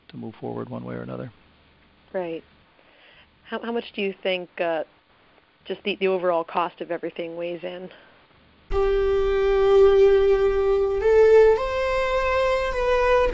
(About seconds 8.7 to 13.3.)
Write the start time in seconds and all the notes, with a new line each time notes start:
8.72 G4
11.01 A4
11.57 C5
12.72 B4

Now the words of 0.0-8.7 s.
to move forward one way or another. Right. How how much do you think uh, just the, the overall cost of everything weighs in?